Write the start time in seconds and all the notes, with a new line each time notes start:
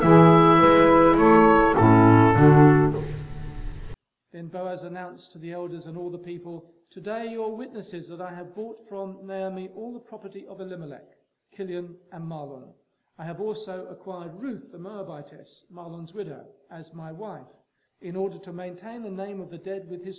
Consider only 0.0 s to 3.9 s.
0.00 E3 E4 G#4 E5
0.57 G#3 B4
1.17 A3 A4 C#5
1.75 A2 C#4 E4 A4
2.34 D3 D4 F#4